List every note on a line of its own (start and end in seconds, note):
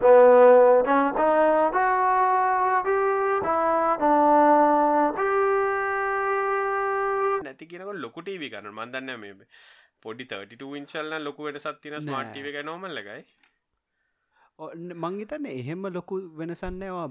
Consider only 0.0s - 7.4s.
0.01 0.84 B3
0.84 1.13 C#4
1.17 1.72 D#4
1.72 2.84 F#4
2.84 3.41 G4
3.43 3.99 E4
3.99 5.13 D4
5.17 7.42 G4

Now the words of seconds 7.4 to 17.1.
නැති කියනක ලොකුටව ගන්න මන්දන්න මේ පොඩි 32 ඉංචල්න ලොකු වෙනසත් තින ස්මාර්ට්ව එක නොමල්ලගයි මංගිතන්න එහෙම ලොකු වෙනසන්නවා